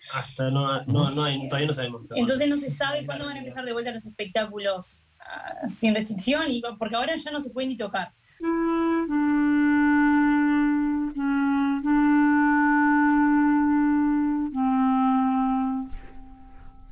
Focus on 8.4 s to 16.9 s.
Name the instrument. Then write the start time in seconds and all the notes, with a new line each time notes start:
clarinet
8.40 E4
9.06 D4
11.15 C#4
11.82 D4
14.51 C4